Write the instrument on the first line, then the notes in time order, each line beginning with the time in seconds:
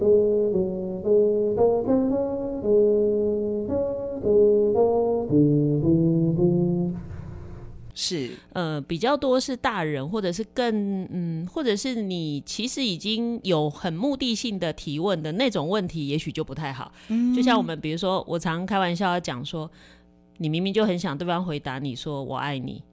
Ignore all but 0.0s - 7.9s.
tuba
0.00 G#3
0.52 F#3
1.03 G#3
1.57 A#3
1.87 C4
2.10 C#4
2.62 G#3
3.68 C#4
4.23 G#3
4.74 A#3
5.29 D3
5.82 E3
6.37 F3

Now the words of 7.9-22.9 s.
是，呃，比较多是大人，或者是更嗯，或者是你其实已经有很目的性的提问的那种问题，也许就不太好。嗯，就像我们比如说，我常开玩笑要讲说，你明明就很想对方回答你说我爱你。